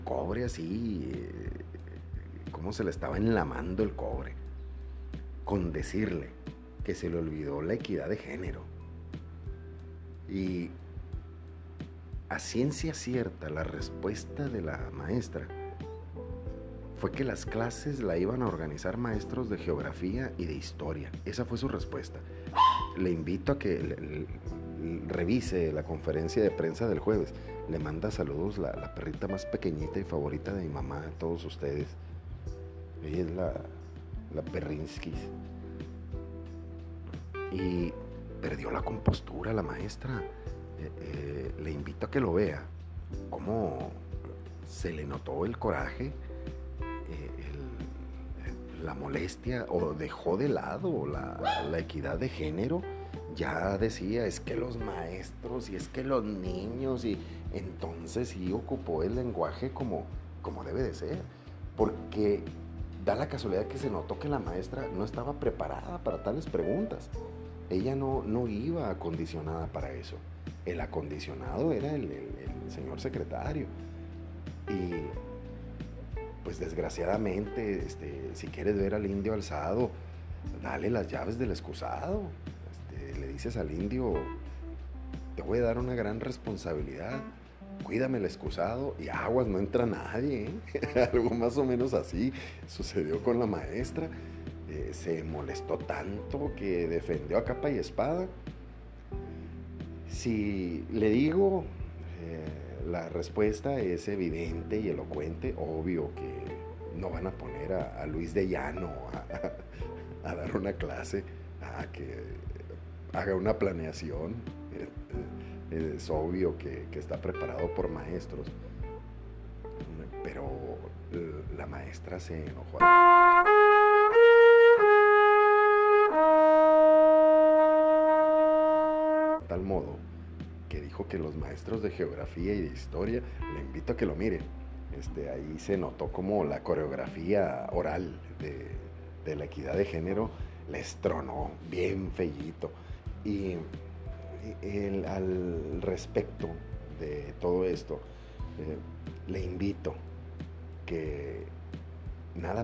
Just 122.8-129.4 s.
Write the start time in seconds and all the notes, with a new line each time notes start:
122.80 F4
123.45 G#4
124.12 A#4
124.78 G#4
126.11 D#4